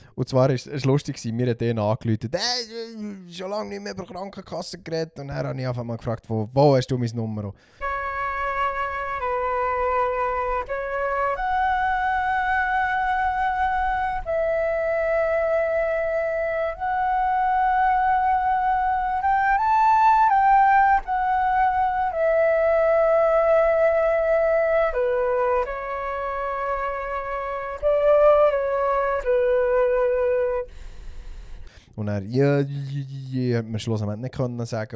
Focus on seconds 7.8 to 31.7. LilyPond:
\new Staff \with { instrumentName = "flute" } { \time 4/4 \tempo 4 = 84 cis''2 b'2 | cis''4 fis''2.~ | fis''4 e''2.~ | e''8 fis''2.~ fis''8 |
g''8 a''4 g''4 fis''4. | e''1 | b'4 cis''2. | d''4 cis''4 b'2 | }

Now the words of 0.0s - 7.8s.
Und zwar war es lustig, mir hat den angerufen, hey, schon lange nicht mehr über Krankenkasse geredet. Und dann habe ich einfach mal gefragt, wo, wo hast du meine Nummer?